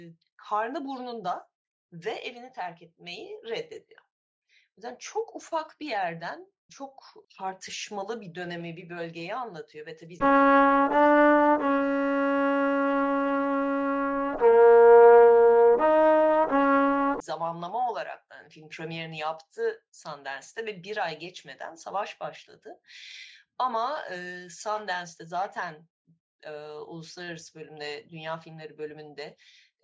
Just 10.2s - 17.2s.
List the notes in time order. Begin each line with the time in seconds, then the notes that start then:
10.21 C#4
10.90 D4
11.59 C#4
14.39 A#3
15.78 D#4
16.48 C#4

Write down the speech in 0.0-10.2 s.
karnı burnunda ve evini terk etmeyi reddediyor. O yüzden çok ufak bir yerden çok tartışmalı bir dönemi, bir bölgeyi anlatıyor ve tabii